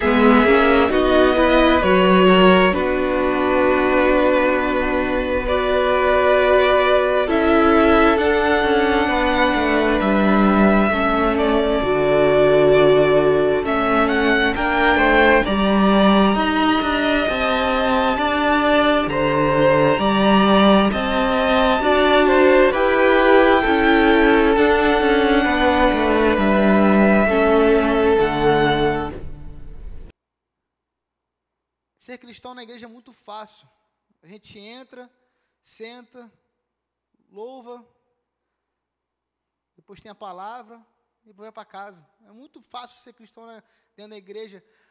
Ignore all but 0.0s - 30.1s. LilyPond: <<
  \new Staff \with { instrumentName = "violin" } { \time 4/4 \tempo 4 = 66 e''4 dis''4 cis''4 b'4~ | b'2 d''2 | e''4 fis''2 e''4~ | e''8 d''2~ d''8 e''8 fis''8 |
g''4 ais''2 a''4~ | a''4 ais''2 a''4~ | a''4 g''2 fis''4~ | fis''4 e''2 fis''4 | }
  \new Staff \with { instrumentName = "violin" } { \time 4/4 gis'4 fis'8 b'4 ais'8 fis'4~ | fis'2 b'2 | a'2 b'2 | a'1 |
ais'8 c''8 d''4 dis''2 | d''4 c''4 d''4 dis''4 | d''8 c''8 b'4 a'2 | b'2 a'2 | }
  \new Staff \with { instrumentName = "viola" } { \time 4/4 b8 cis'8 dis'8 e'8 fis'4 d'4~ | d'2 fis'2 | e'4 d'2. | cis'4 fis'2 cis'4 |
d'4 g'2.~ | g'1 | fis'4 g'4 e'4 d'4~ | d'2 cis'4 a4 | }
  \new Staff \with { instrumentName = "cello" } { \time 4/4 gis8 ais8 b4 fis4 b4~ | b1 | cis'4 d'8 cis'8 b8 a8 g4 | a4 d2 a4 |
ais8 a8 g4 dis'8 d'8 c'4 | d'4 d4 g4 c'4 | d'4 e'4 cis'4 d'8 cis'8 | b8 a8 g4 a4 d4 | }
>>